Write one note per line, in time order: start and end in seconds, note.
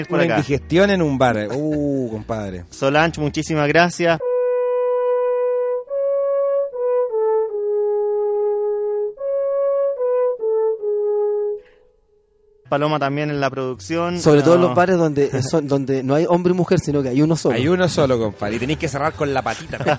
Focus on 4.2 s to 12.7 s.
4.20 5.84 B4
5.87 6.69 C#5
6.72 7.09 B4
7.09 7.48 A4
7.48 9.13 G#4
9.17 9.96 C#5
9.96 10.37 B4
10.39 10.79 A4
10.79 11.61 G#4